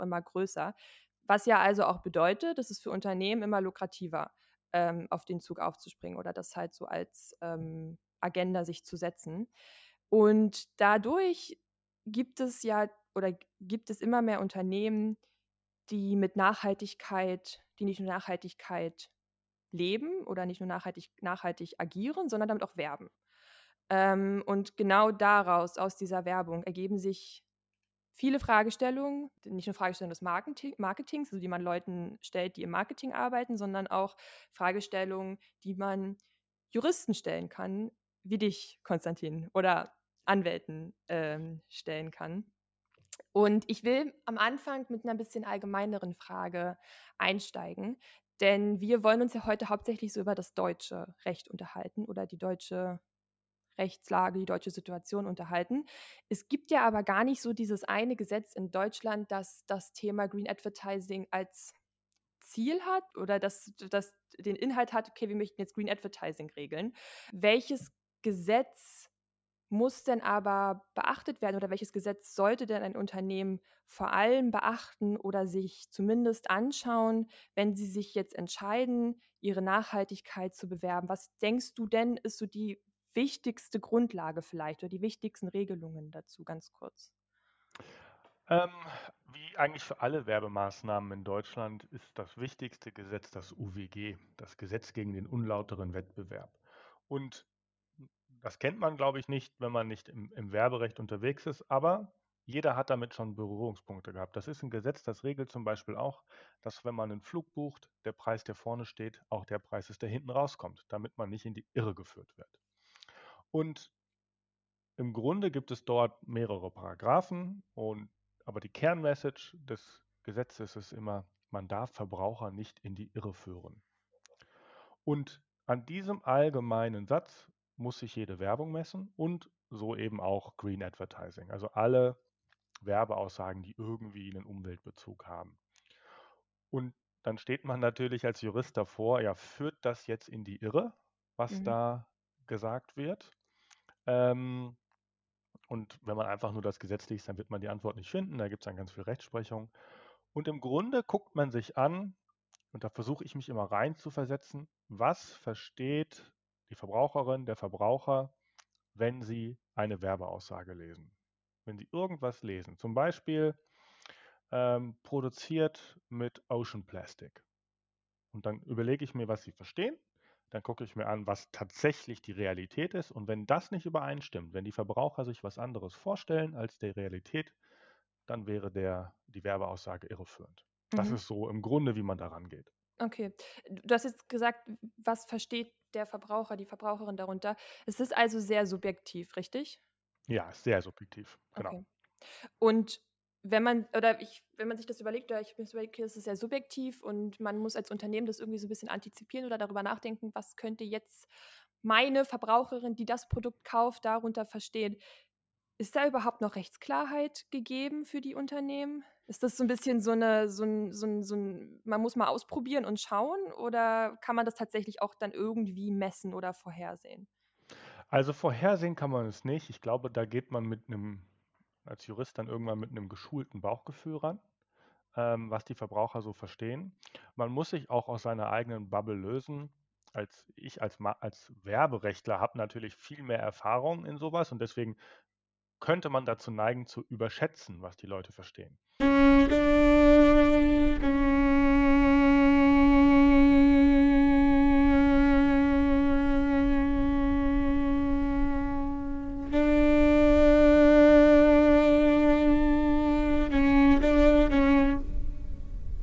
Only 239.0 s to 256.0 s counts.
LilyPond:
\new Staff \with { instrumentName = "viola" } { \time 4/4 \tempo 4 = 120 cis'4 d'2. | cis'1~ | cis'1~ | cis'1~ |
cis'1~ | cis'4 d'2.~ | d'1~ | d'4 cis'4 d'4 cis'4 | }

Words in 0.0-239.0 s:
immer größer. Was ja also auch bedeutet, dass es für Unternehmen immer lukrativer, ähm, auf den Zug aufzuspringen oder das halt so als ähm, Agenda sich zu setzen. Und dadurch gibt es ja oder gibt es immer mehr Unternehmen, die mit Nachhaltigkeit, die nicht nur Nachhaltigkeit leben oder nicht nur nachhaltig, nachhaltig agieren, sondern damit auch werben. Ähm, und genau daraus, aus dieser Werbung, ergeben sich viele Fragestellungen, nicht nur Fragestellungen des Marketing, Marketings, also die man Leuten stellt, die im Marketing arbeiten, sondern auch Fragestellungen, die man Juristen stellen kann, wie dich, Konstantin, oder Anwälten ähm, stellen kann. Und ich will am Anfang mit einer bisschen allgemeineren Frage einsteigen, denn wir wollen uns ja heute hauptsächlich so über das deutsche Recht unterhalten oder die deutsche Rechtslage, die deutsche Situation unterhalten. Es gibt ja aber gar nicht so dieses eine Gesetz in Deutschland, das das Thema Green Advertising als Ziel hat oder das, das den Inhalt hat, okay, wir möchten jetzt Green Advertising regeln. Welches Gesetz muss denn aber beachtet werden oder welches Gesetz sollte denn ein Unternehmen vor allem beachten oder sich zumindest anschauen, wenn sie sich jetzt entscheiden, ihre Nachhaltigkeit zu bewerben? Was denkst du denn, ist so die wichtigste Grundlage vielleicht oder die wichtigsten Regelungen dazu ganz kurz? Ähm, wie eigentlich für alle Werbemaßnahmen in Deutschland ist das wichtigste Gesetz das UWG, das Gesetz gegen den unlauteren Wettbewerb. Und das kennt man, glaube ich, nicht, wenn man nicht im, im Werberecht unterwegs ist, aber jeder hat damit schon Berührungspunkte gehabt. Das ist ein Gesetz, das regelt zum Beispiel auch, dass wenn man einen Flug bucht, der Preis, der vorne steht, auch der Preis ist, der hinten rauskommt, damit man nicht in die Irre geführt wird. Und im Grunde gibt es dort mehrere Paragraphen, und, aber die Kernmessage des Gesetzes ist immer, man darf Verbraucher nicht in die Irre führen. Und an diesem allgemeinen Satz muss sich jede Werbung messen und so eben auch Green Advertising, also alle Werbeaussagen, die irgendwie einen Umweltbezug haben. Und dann steht man natürlich als Jurist davor, ja, führt das jetzt in die Irre, was mhm. da gesagt wird? Ähm, und wenn man einfach nur das Gesetz liest, dann wird man die Antwort nicht finden. Da gibt es dann ganz viel Rechtsprechung. Und im Grunde guckt man sich an, und da versuche ich mich immer rein zu versetzen, was versteht die Verbraucherin, der Verbraucher, wenn sie eine Werbeaussage lesen. Wenn sie irgendwas lesen, zum Beispiel ähm, produziert mit Ocean Plastic. Und dann überlege ich mir, was sie verstehen. Dann gucke ich mir an, was tatsächlich die Realität ist. Und wenn das nicht übereinstimmt, wenn die Verbraucher sich was anderes vorstellen als der Realität, dann wäre der, die Werbeaussage irreführend. Das mhm. ist so im Grunde, wie man daran geht. Okay. Du hast jetzt gesagt, was versteht der Verbraucher, die Verbraucherin darunter? Es ist also sehr subjektiv, richtig? Ja, sehr subjektiv, genau. Okay. Und wenn man, oder ich, wenn man sich das überlegt, oder ich mir das überlegt, es ist sehr subjektiv und man muss als Unternehmen das irgendwie so ein bisschen antizipieren oder darüber nachdenken, was könnte jetzt meine Verbraucherin, die das Produkt kauft, darunter verstehen. Ist da überhaupt noch Rechtsklarheit gegeben für die Unternehmen? Ist das so ein bisschen so eine, so ein, so ein, so ein, man muss mal ausprobieren und schauen oder kann man das tatsächlich auch dann irgendwie messen oder vorhersehen? Also vorhersehen kann man es nicht. Ich glaube, da geht man mit einem, als Jurist dann irgendwann mit einem geschulten Bauchgefühl ran, ähm, was die Verbraucher so verstehen. Man muss sich auch aus seiner eigenen Bubble lösen. Als ich als, als Werberechtler habe natürlich viel mehr Erfahrung in sowas und deswegen könnte man dazu neigen, zu überschätzen, was die Leute verstehen.